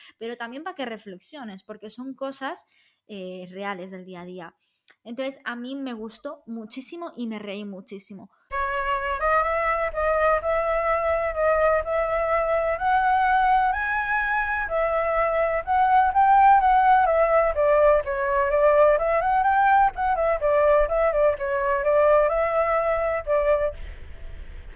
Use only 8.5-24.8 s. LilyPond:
\new Staff \with { instrumentName = "flute" } { \time 4/4 \tempo 4 = 126 cis''4. dis''8 e''4 dis''4 | e''2 dis''4 e''4~ | e''4 fis''2 gis''4~ | gis''4 e''2 fis''4 |
g''4 fis''4 e''4 d''4 | cis''4 d''4 e''8 fis''8 g''4 | fis''8 e''8 d''4 e''8 d''8 cis''4 | d''4 e''2 d''4 | }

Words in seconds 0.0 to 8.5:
pero también para que reflexiones, porque son cosas eh, reales del día a día. Entonces a mí me gustó muchísimo y me reí muchísimo.